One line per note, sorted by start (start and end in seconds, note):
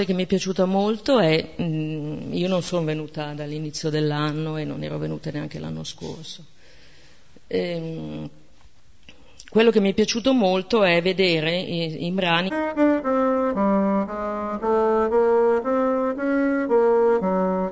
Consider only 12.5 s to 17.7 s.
12.50 12.75 D#4
12.75 13.01 D4
13.03 13.54 C4
13.54 14.06 G3
14.06 14.58 G#3
14.61 15.09 A3
15.09 15.62 A#3
15.63 16.15 C4
16.16 16.68 C#4
16.68 17.20 A#3
17.20 17.72 F#3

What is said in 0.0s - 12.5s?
che mi è piaciuta molto è, mh, mm, io non sono venuta dall'inizio dell'anno e non ero venuta neanche l'anno scorso. Ehm, quello che mi è piaciuto molto è vedere i, i brani